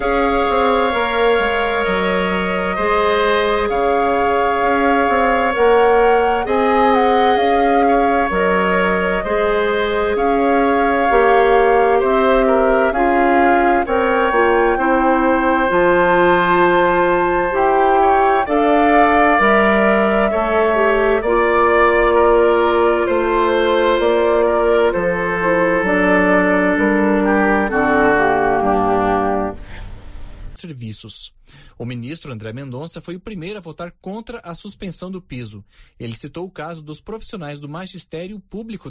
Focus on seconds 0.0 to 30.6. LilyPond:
<<
  \new Staff \with { instrumentName = "flute" } { \time 4/4 \tempo 4 = 65 f''2 dis''2 | f''2 fis''4 gis''8 fis''8 | f''4 dis''2 f''4~ | f''4 e''4 f''4 g''4~ |
g''4 a''2 g''4 | f''4 e''2 d''4~ | d''4 c''4 d''4 c''4 | d''4 ais'4 a'8 g'4. | }
  \new Staff \with { instrumentName = "oboe" } { \time 4/4 cis''2. c''4 | cis''2. dis''4~ | dis''8 cis''4. c''4 cis''4~ | cis''4 c''8 ais'8 gis'4 cis''4 |
c''2.~ c''8 cis''8 | d''2 cis''4 d''4 | ais'4 c''4. ais'8 a'4~ | a'4. g'8 fis'4 d'4 | }
  \new Staff \with { instrumentName = "clarinet" } { \time 4/4 gis'4 ais'2 gis'4~ | gis'2 ais'4 gis'4~ | gis'4 ais'4 gis'2 | g'2 f'4 ais'8 f'8 |
e'4 f'2 g'4 | a'4 ais'4 a'8 g'8 f'4~ | f'2.~ f'8 e'8 | d'2 c'8 ais4. | }
  \new Staff \with { instrumentName = "bassoon" } { \time 4/4 cis'8 c'8 ais8 gis8 fis4 gis4 | cis4 cis'8 c'8 ais4 c'4 | cis'4 fis4 gis4 cis'4 | ais4 c'4 cis'4 c'8 ais8 |
c'4 f2 e'4 | d'4 g4 a4 ais4~ | ais4 a4 ais4 f4 | fis4 g4 d4 g,4 | }
>>